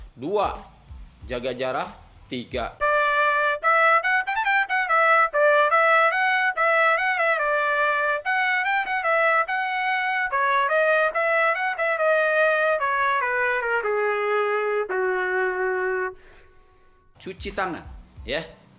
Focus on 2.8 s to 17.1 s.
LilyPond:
\new Staff \with { instrumentName = "trumpet" } { \time 4/4 \tempo 4 = 144 d''2 e''4 fis''8 g''16 a''16 | g''8 fis''8 e''4 d''4 e''4 | fis''4 e''4 fis''8 e''8 d''4~ | d''4 fis''4 g''8 fis''8 e''4 |
fis''2 cis''4 dis''4 | e''4 fis''8 e''8 dis''2 | cis''4 b'4 ais'8 gis'4.~ | gis'4 fis'2. | }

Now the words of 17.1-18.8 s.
cuci tangan ya